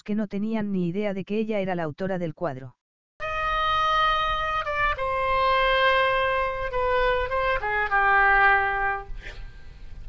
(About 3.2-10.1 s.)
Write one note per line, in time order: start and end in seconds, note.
3.20 4.65 D#5
4.65 4.94 D5
4.97 6.71 C5
6.71 7.29 B4
7.29 7.59 C5
7.60 7.90 G#4
7.90 9.07 G4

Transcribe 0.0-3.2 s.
que no tenían ni idea de que ella era la autora del cuadro.